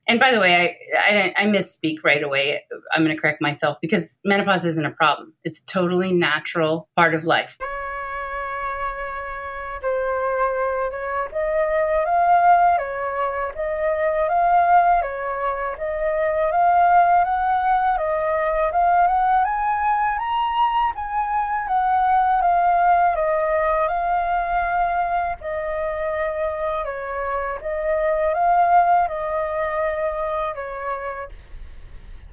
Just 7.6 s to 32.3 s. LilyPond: \new Staff \with { instrumentName = "flute" } { \time 4/4 \tempo 4 = 81 cis''2. c''4~ | c''8 cis''8 dis''4 f''4 cis''4 | dis''4 f''4 cis''4 dis''4 | f''4 fis''4 dis''4 f''8 fis''8 |
gis''4 ais''4 gis''4 fis''4 | f''4 dis''4 f''2 | dis''2 cis''4 dis''4 | f''4 dis''2 cis''4 | }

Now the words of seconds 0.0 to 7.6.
And by the way, I, I, I misspeak right away. I'm going to correct myself because menopause isn't a problem. It's a totally natural part of life.